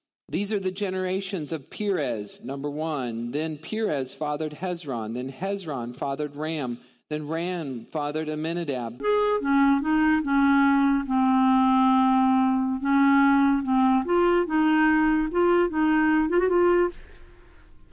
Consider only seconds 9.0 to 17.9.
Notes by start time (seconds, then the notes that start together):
9.00 G#4
9.40 C#4
9.81 D#4
10.22 C#4
11.06 C4
12.80 C#4
13.62 C4
14.04 F4
14.46 D#4
15.31 F4
15.69 D#4
16.29 F4
16.39 F#4
16.48 F4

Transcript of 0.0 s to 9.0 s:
These are the generations of Perez, number one. Then Perez fathered Hezron. Then Hezron fathered Ram. Then Ram fathered Amminadab.